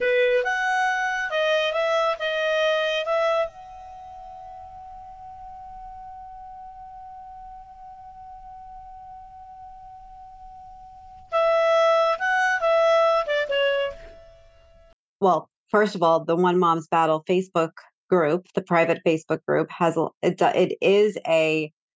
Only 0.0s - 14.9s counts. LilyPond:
\new Staff \with { instrumentName = "clarinet" } { \time 4/4 \tempo 4 = 138 b'4 fis''2 dis''4 | e''4 dis''2 e''4 | fis''1~ | fis''1~ |
fis''1~ | fis''1~ | fis''2 e''2 | fis''4 e''4. d''8 cis''4 | }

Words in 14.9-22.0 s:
well, first of all, the One Mom's Battle Facebook group, the private Facebook group, has it, it is a